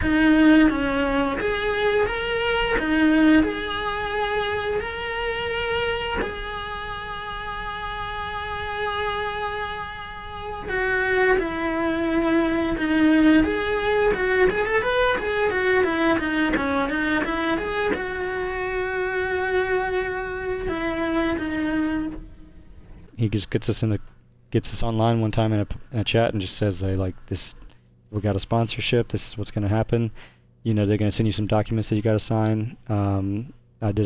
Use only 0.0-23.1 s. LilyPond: \new Staff \with { instrumentName = "cello" } { \time 4/4 \tempo 4 = 87 dis'4 cis'4 gis'4 ais'4 | dis'4 gis'2 ais'4~ | ais'4 gis'2.~ | gis'2.~ gis'8 fis'8~ |
fis'8 e'2 dis'4 gis'8~ | gis'8 fis'8 gis'16 a'16 b'8 gis'8 fis'8 e'8 dis'8 | cis'8 dis'8 e'8 gis'8 fis'2~ | fis'2 e'4 dis'4 | }